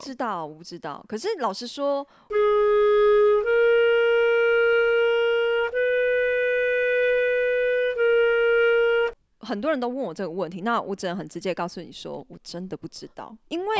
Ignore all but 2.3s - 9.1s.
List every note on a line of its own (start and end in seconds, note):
2.30 3.43 G#4
3.43 5.70 A#4
5.72 7.96 B4
7.96 9.09 A#4